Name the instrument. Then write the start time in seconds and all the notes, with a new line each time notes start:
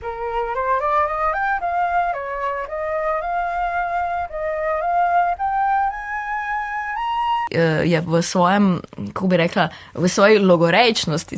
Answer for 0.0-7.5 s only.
flute
0.02 A#4
0.54 C5
0.79 D5
1.06 D#5
1.33 G5
1.60 F5
2.13 C#5
2.68 D#5
3.21 F5
4.29 D#5
4.81 F5
5.38 G5
5.90 G#5
6.95 A#5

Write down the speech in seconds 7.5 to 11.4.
uh, je v svojem, kako bi rekla, v svoji logorečnosti